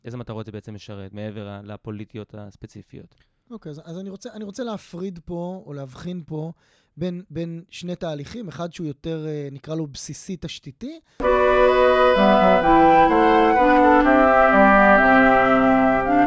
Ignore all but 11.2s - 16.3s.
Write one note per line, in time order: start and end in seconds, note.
11.20 12.14 B3
11.20 12.15 F#4
11.20 13.08 B4
11.20 11.67 D5
11.67 12.14 D#5
12.14 12.39 G3
12.14 12.62 B3
12.14 12.62 E5
12.40 12.61 F#3
12.61 13.08 E3
12.61 13.57 E4
12.61 13.08 G5
13.08 13.55 A3
13.08 13.54 C5
13.08 14.02 F#5
13.54 14.03 B3
13.54 14.28 D4
13.54 13.77 B4
13.83 14.03 A4
14.03 14.50 C4
14.03 16.27 G4
14.03 14.52 E5
14.29 14.74 C4
14.52 15.00 G3
14.52 14.97 D5
14.74 14.97 B3
14.97 16.27 C3
14.97 16.03 C4
14.97 16.03 E5
16.04 16.27 D4
16.04 16.27 F5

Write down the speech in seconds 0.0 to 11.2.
איזה מטרות זה בעצם משרת, מעבר לפוליטיות הספציפיות? אוקיי, okay, אז, אז אני, רוצה, אני רוצה להפריד פה, או להבחין פה, בין, בין שני תהליכים, אחד שהוא יותר, אה, נקרא לו בסיסי תשתיתי,